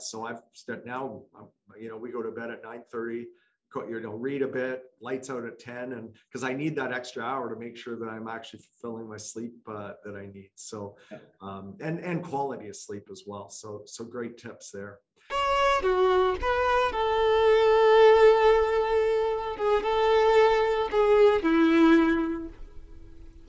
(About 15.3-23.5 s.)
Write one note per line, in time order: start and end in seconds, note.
15.30 15.82 C#5
15.82 16.35 F#4
16.41 16.92 B4
16.92 19.56 A4
19.56 19.83 G#4
19.83 20.89 A4
20.91 21.42 G#4
21.42 22.49 E4